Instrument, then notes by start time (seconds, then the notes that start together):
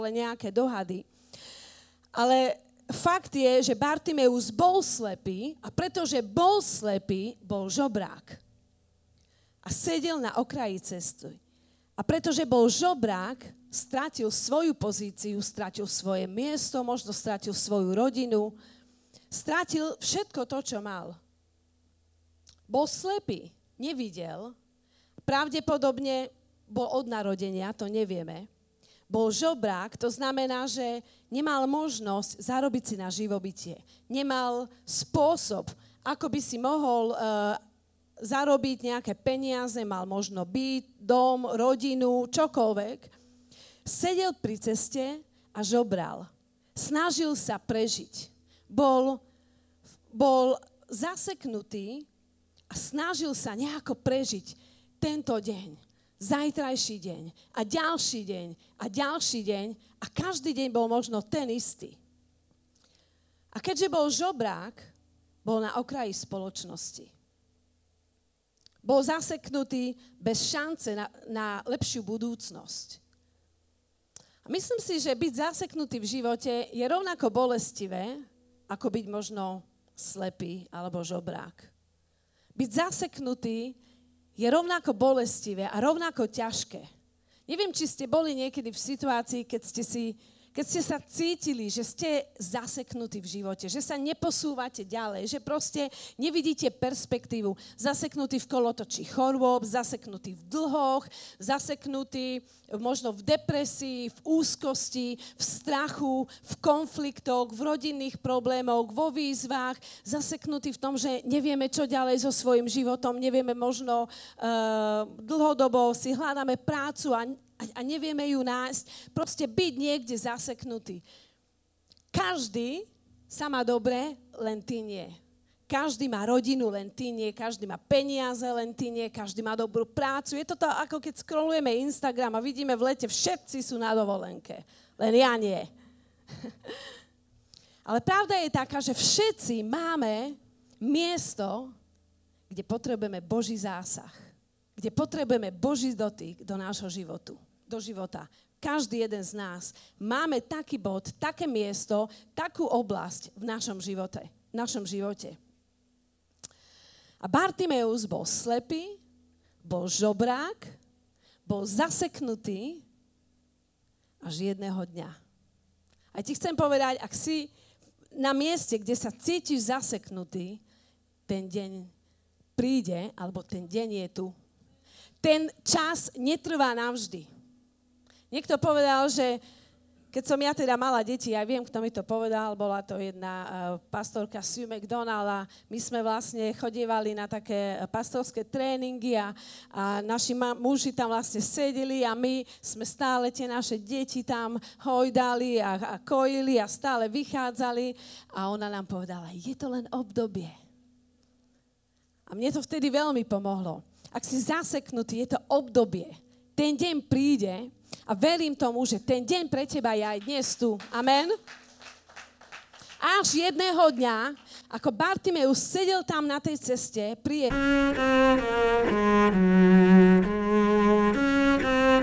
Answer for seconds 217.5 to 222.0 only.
cello
217.50 C#4
217.96 C4
218.38 A#3
218.90 G#3
219.31 F#3
220.24 G#3
221.14 C#4
221.62 C4